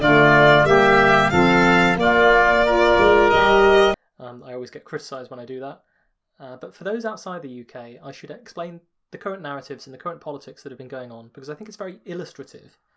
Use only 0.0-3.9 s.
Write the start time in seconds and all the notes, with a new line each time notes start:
0.00 D3 A3 F4 D5
0.64 G3 A#3 G4 E5
1.30 F3 C4 A4 F5
1.95 A#3 D5
2.02 F4
2.65 F4 A#4
2.98 G#3
3.30 G3 G4 D#5